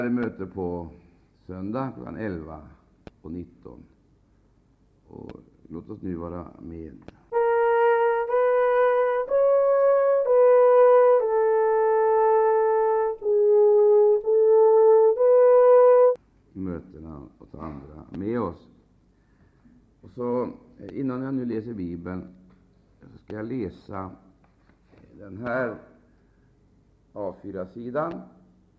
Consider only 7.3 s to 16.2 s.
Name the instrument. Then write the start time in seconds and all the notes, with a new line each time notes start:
horn
7.32 A#4
8.28 B4
9.28 C#5
10.25 B4
11.20 A4
13.21 G#4
14.23 A4
15.16 B4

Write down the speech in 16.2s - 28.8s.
i mötena och ta andra med oss. Och så, eh, innan jag nu läser Bibeln, så ska jag läsa eh, den här A4-sidan.